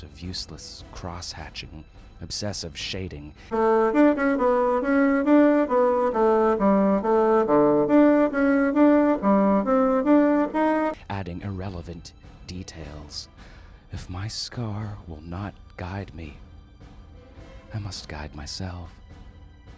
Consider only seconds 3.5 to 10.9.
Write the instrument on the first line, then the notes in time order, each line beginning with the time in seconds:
bassoon
3.51 A3
3.93 D4
4.15 C#4
4.37 B3
4.81 C#4
5.24 D4
5.68 B3
6.12 A3
6.58 G3
7.02 A3
7.46 D3
7.87 D4
8.31 C#4
8.73 D4
9.22 G3
9.64 C4
10.04 D4
10.53 D#4